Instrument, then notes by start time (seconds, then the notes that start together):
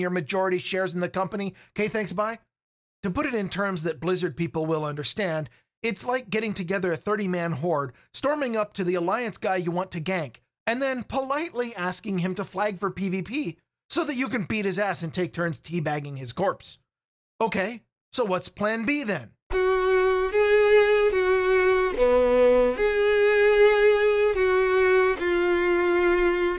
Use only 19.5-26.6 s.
violin
19.52 F#4
20.32 G#4
21.11 F#4
21.97 B3
22.77 G#4
24.35 F#4
25.19 F4